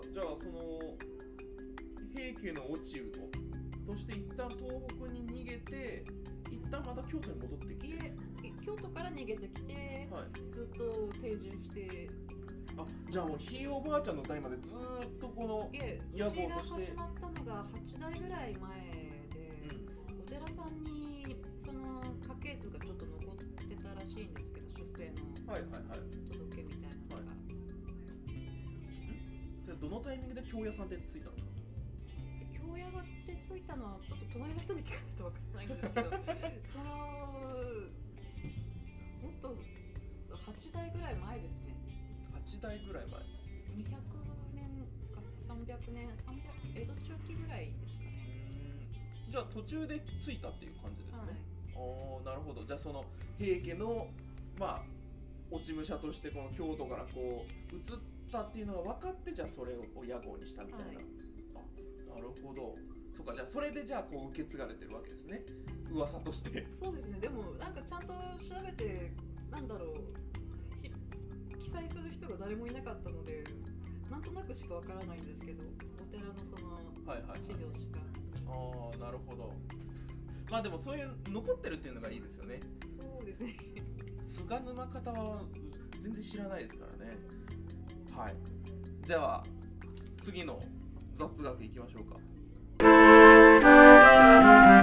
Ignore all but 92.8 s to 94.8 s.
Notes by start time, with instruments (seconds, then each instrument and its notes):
92.80 cello A3, clarinet E4, oboe A4, flute C5
93.60 cello B3, clarinet D4, oboe G4, flute D5
94.01 cello C4, clarinet C4, flute E5
94.21 cello A#3
94.41 cello G#3, oboe F4, flute F5
94.65 cello G3, oboe G4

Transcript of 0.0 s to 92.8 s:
じゃあその平家の落ちをと。して一旦東北に逃げて一旦また京都に戻ってきて。家京都から逃げてきて、はい。ずっと定住して。あじゃあもうひいおばあちゃんの代までずーっとこのいえう屋ちが号として始まったのが8代ぐらい前 京屋さんってついたんですか京屋がってついたのはちょっと隣の人に聞かないと分からないんですけどそのもっと 8代ぐらい前ですね。8代ぐらい前。200 年か300年300江戸中期ぐらいですかね。じゃあ途中でついたっていう感じですね、はい。おーなるほど。じゃあその平家のまあ落ち武者としてこの京都からこう移ったっていうのが分かってじゃあそれを屋号にしたみたいな、はい。あなるほど。そうかじゃあそれでじゃあこう受け継がれてるわけですね。噂として。そうですね。でもなんかちゃんと調べてなんだろう。ひ記載する人が誰もいなかったのでなんとなくしかわからないんですけどお寺のそのはいはい、はい、資料しか。ああなるほど。まあでもそういう残ってるっていうのがいいですよね。そうですね。菅沼方は全然知らないですからねはい。では次の雑学いきましょうか。